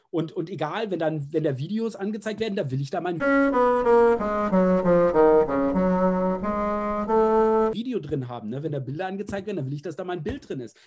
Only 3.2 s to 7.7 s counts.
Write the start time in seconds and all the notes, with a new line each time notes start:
3.20 C#4
3.52 B3
3.84 A#3
4.19 G#3
4.50 F#3
4.83 F3
5.12 D#3
5.46 C#3
5.73 F#3
6.42 G#3
7.07 A3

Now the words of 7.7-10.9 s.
Video drin haben. Ne? Wenn da Bilder angezeigt werden, dann will ich, dass da mein Bild drin ist.